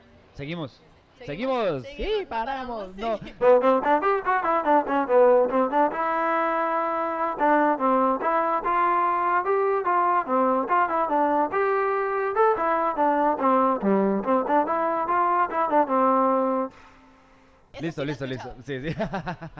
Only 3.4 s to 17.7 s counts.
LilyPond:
\new Staff \with { instrumentName = "trombone" } { \time 4/4 \tempo 4 = 144 b8 c'8 d'8 g'8 fis'8 e'8 d'8 cis'8 | b4 c'8 d'8 e'2~ | e'4. d'4 c'4 e'8~ | e'8 f'2 g'4 f'8~ |
f'8 c'4 f'8 e'8 d'4 g'8~ | g'4. a'8 e'4 d'4 | c'4 g4 c'8 d'8 e'4 | f'4 e'8 d'8 c'2 | }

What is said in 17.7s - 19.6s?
Listo, listo, listo. Sí, sí.